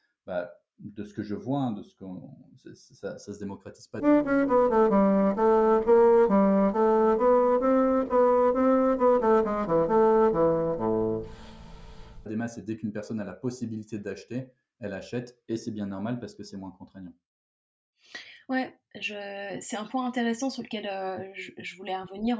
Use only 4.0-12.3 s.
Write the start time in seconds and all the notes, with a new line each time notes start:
4.00 D4
4.24 C#4
4.47 B3
4.69 A3
4.89 G3
5.35 A3
5.86 A#3
6.28 G3
6.72 A3
7.17 B3
7.60 C4
8.09 B3
8.53 C4
8.97 B3
9.20 A3
9.44 G#3
9.66 E3
9.87 A3
10.31 E3
10.77 A2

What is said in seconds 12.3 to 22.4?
des masses. Et dès qu'une personne a la possibilité d'acheter, elle achète, et c'est bien normal parce que c'est moins contraignant. Ouais, c'est un point intéressant sur lequel euh, je, voulais revenir.